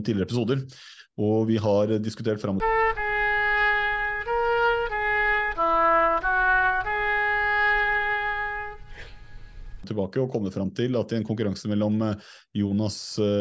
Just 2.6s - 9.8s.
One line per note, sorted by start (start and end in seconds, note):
2.60 2.93 A4
2.96 4.26 G#4
4.26 4.89 A#4
4.89 5.55 G#4
5.56 6.21 E4
6.21 6.84 F#4
6.84 8.80 G#4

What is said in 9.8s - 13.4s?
og tilbake og kommet fram til at i en konkurranse mellom Jonas,